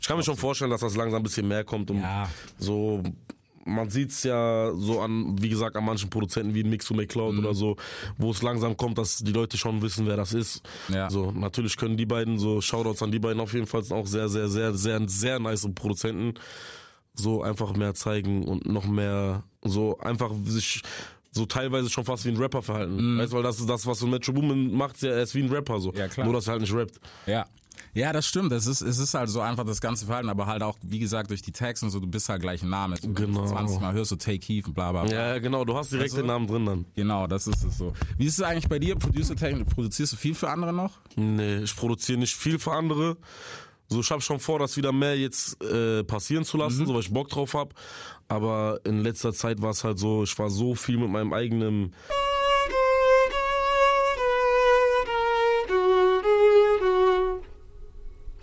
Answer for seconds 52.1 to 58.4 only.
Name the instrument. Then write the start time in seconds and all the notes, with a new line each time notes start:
violin
52.10 C#5
52.71 C5
53.31 C#5
54.17 B4
55.05 A#4
55.68 F#4
56.23 G#4
56.80 F#4